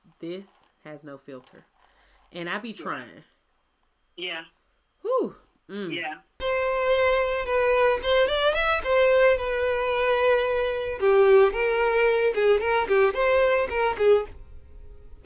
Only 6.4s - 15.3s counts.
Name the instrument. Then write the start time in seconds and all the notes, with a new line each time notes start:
violin
6.40 C5
7.45 B4
8.03 C5
8.27 D5
8.54 E5
8.84 C5
9.37 B4
11.00 G4
11.52 A#4
12.35 G#4
12.60 A#4
12.88 G4
13.13 C5
13.69 A#4
13.98 G#4